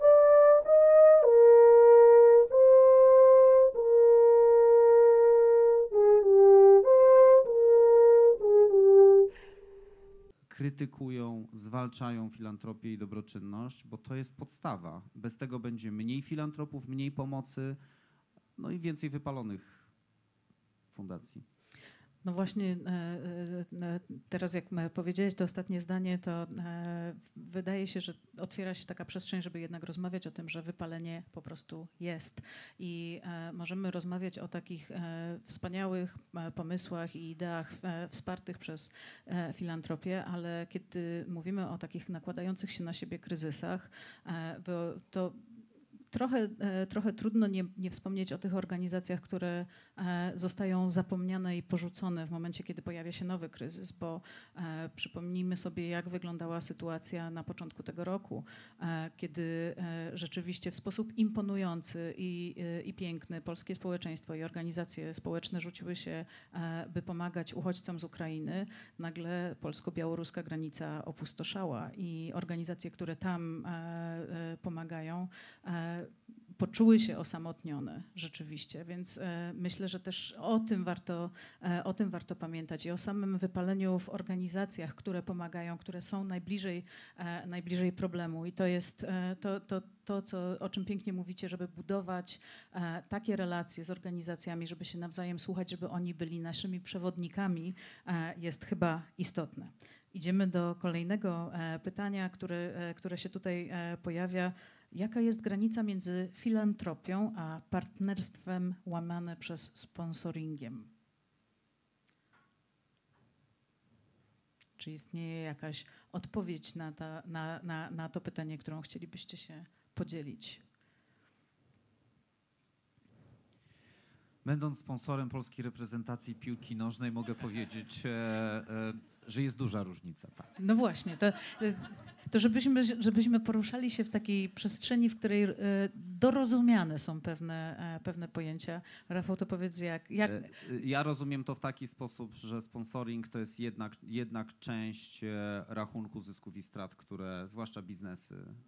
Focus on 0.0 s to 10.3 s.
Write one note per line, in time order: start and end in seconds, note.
0.00 0.62 D5
0.65 1.23 D#5
1.23 2.47 A#4
2.50 3.74 C5
3.75 5.91 A#4
5.91 6.22 G#4
6.22 6.83 G4
6.83 7.45 C5
7.45 8.38 A#4
8.40 8.69 G#4
8.69 9.30 G4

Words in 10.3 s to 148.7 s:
krytykują, zwalczają filantropię i dobroczynność, bo to jest podstawa. Bez tego będzie mniej filantropów, mniej pomocy, no i więcej wypalonych fundacji. No właśnie, e, e, teraz jak powiedziałeś to ostatnie zdanie, to e, wydaje się, że otwiera się taka przestrzeń, żeby jednak rozmawiać o tym, że wypalenie po prostu jest. I możemy rozmawiać o takich wspaniałych pomysłach i ideach wspartych przez filantropię, ale kiedy mówimy o takich nakładających się na siebie kryzysach, to trochę, e, trochę trudno nie, nie, wspomnieć o tych organizacjach, które e, zostają zapomniane i porzucone w momencie, kiedy pojawia się nowy kryzys, bo e, przypomnijmy sobie, jak wyglądała sytuacja na początku tego roku, kiedy rzeczywiście w sposób imponujący i, i piękny polskie społeczeństwo i organizacje społeczne rzuciły się, by pomagać uchodźcom z Ukrainy. Nagle polsko-białoruska granica opustoszała i organizacje, które tam pomagają, poczuły się osamotnione rzeczywiście, więc e, myślę, że też o tym, warto, e, o tym warto pamiętać i o samym wypaleniu w organizacjach, które pomagają, które są najbliżej, e, najbliżej problemu i to jest to, to, to co, o czym pięknie mówicie, żeby budować takie relacje z organizacjami, żeby się nawzajem słuchać, żeby oni byli naszymi przewodnikami, jest chyba istotne. Idziemy do kolejnego pytania, które, które się tutaj pojawia. Jaka jest granica między filantropią a partnerstwem łamane przez sponsoringiem? Czy istnieje jakaś odpowiedź na, ta, na, na, na to pytanie, którą chcielibyście się podzielić? Będąc sponsorem polskiej reprezentacji piłki nożnej, mogę powiedzieć, e, e, że jest duża różnica. Tak. No właśnie, to, to żebyśmy, żebyśmy poruszali się w takiej przestrzeni, w której e, dorozumiane są pewne, e, pewne pojęcia. Rafał, to powiedz jak, jak... E, ja rozumiem to w taki sposób, że sponsoring to jest jednak, jednak część rachunku zysków i strat, które zwłaszcza biznesy